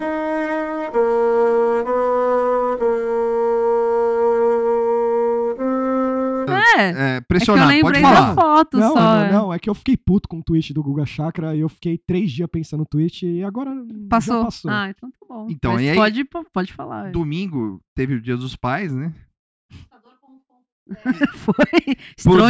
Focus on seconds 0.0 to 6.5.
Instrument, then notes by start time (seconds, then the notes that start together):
bassoon
0.00 D#4
0.92 A#3
1.84 B3
2.79 A#3
5.56 C4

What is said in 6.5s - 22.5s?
É. é, É pressionado, pode lembrei falar. da foto Não, só. não, é. não, é que eu fiquei puto com o tweet do Guga Chakra e eu fiquei três dias pensando no tweet e agora Passou. passou. Ah, então tá bom. Então, Mas e aí- pode, pode falar. é. Domingo teve o Dia dos Pais, né? Foi Pro, estronho.